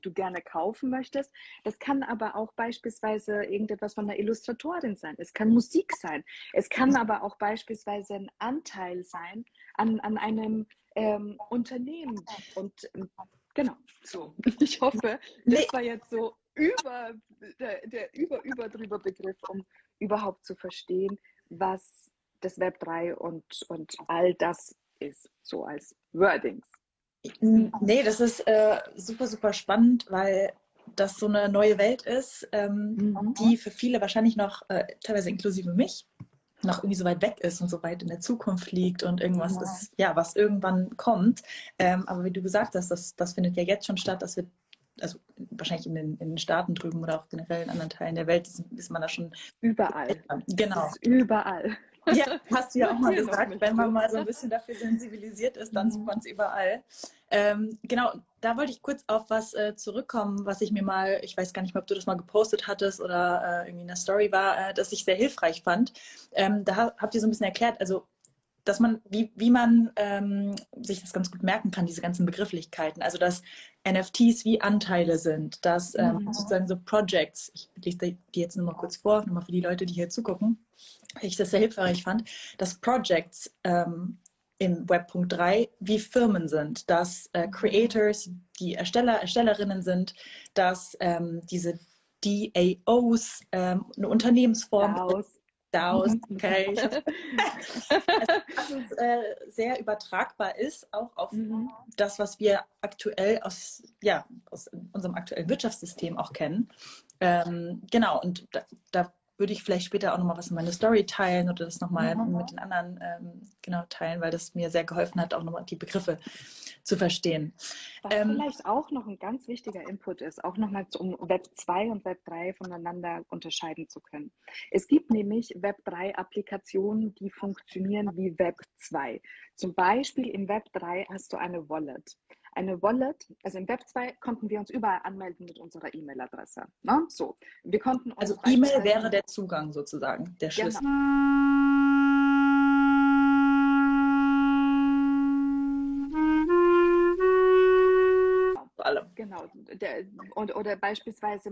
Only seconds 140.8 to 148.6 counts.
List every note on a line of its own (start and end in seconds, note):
140.80 146.09 C#4
146.10 146.45 D#4
146.45 147.16 F4
147.16 148.56 F#4